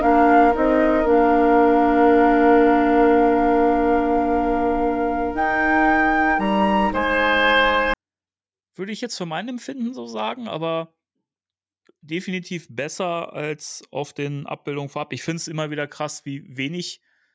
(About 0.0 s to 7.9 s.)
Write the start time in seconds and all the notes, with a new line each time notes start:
0.00 A#3 D4 A#4 F5
0.52 C4 D#4 D#5
1.03 A#3 D4 F5
5.33 D#4 G5
6.38 G3 A#5
6.93 G#3 C5 G#5